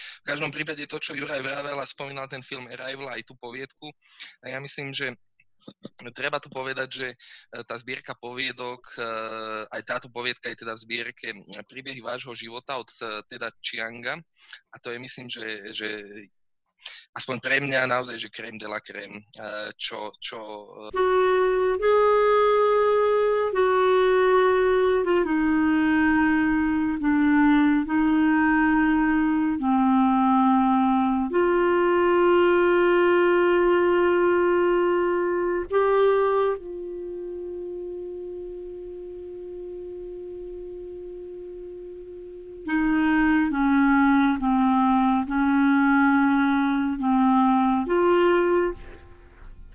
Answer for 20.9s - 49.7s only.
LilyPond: \new Staff \with { instrumentName = "clarinet" } { \time 4/4 \tempo 4 = 69 fis'4 gis'2 fis'4~ | fis'8. f'16 dis'2 d'4 | dis'2 c'2 | f'1~ |
f'4 g'4 f'2~ | f'1~ | f'4 dis'4 cis'4 c'4 | cis'2 c'4 f'4 | }